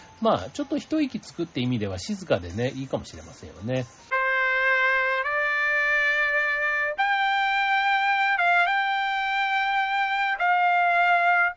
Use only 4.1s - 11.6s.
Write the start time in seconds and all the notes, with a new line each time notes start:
4.11 C5
5.23 D5
6.97 G5
8.38 F5
8.66 G5
10.38 F5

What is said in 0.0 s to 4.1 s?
まあちょっと一息つくって意味では静かでね、いいかもしれませんよね。